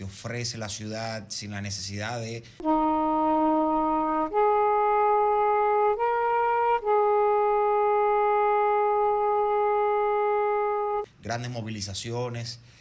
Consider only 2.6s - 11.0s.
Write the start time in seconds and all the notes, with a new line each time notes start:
2.60 D#4
4.30 G#4
5.95 A#4
6.81 G#4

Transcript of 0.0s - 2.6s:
te ofrece la ciudad sin la necesidad de